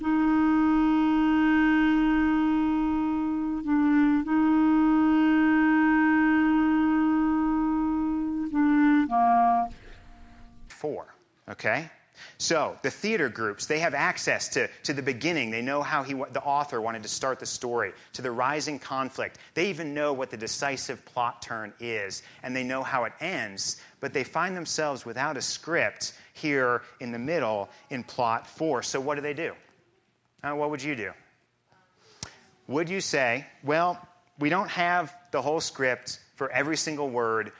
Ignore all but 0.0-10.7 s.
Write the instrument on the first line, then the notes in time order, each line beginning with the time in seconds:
clarinet
0.00 D#4
3.63 D4
4.23 D#4
8.50 D4
9.07 A#3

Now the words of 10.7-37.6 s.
four. Okay? So, the theater groups, they have access to, to the beginning. They know how he, the author wanted to start the story, to the rising conflict. They even know what the decisive plot turn is, and they know how it ends. But they find themselves without a script here in the middle in plot four. So, what do they do? Uh, what would you do? Would you say, well, we don't have the whole script for every single word